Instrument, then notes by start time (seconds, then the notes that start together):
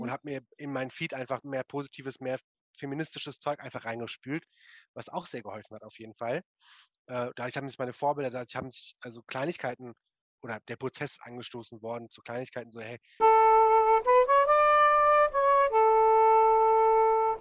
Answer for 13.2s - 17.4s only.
saxophone
13.20 A4
14.04 B4
14.25 C#5
14.46 D5
15.31 C#5
15.69 A4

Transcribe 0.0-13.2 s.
Und habe mir in meinen Feed einfach mehr positives, mehr feministisches Zeug einfach reingespült, was auch sehr geholfen hat auf jeden Fall. Äh, dadurch haben sich meine Vorbilder, dadurch haben sich also Kleinigkeiten oder der Prozess angestoßen worden zu Kleinigkeiten, so hey,